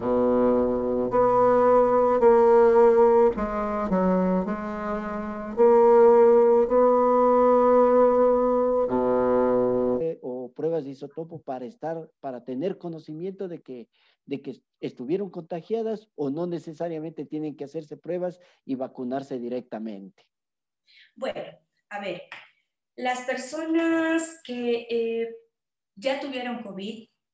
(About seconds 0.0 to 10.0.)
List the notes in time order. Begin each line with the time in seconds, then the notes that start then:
0.00 B2
1.10 B3
2.19 A#3
3.36 G#3
3.89 F#3
4.45 G#3
5.56 A#3
6.67 B3
8.87 B2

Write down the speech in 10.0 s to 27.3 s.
o, pruebas de isotopo para estar, para tener conocimiento de que, de que estuvieron contagiadas o no necesariamente tienen que hacerse pruebas y vacunarse directamente. Bueno, a ver, las personas que eh, ya tuvieron COVID,